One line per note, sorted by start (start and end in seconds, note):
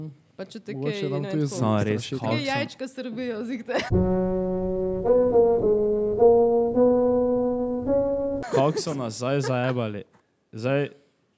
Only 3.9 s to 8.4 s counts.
3.91 5.04 F#3
5.04 5.32 B3
5.32 5.60 A#3
5.61 6.18 G#3
6.18 6.74 A#3
6.74 7.85 B3
7.85 8.42 C#4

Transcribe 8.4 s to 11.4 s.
kako so nas zdaj zajebali. Zdaj,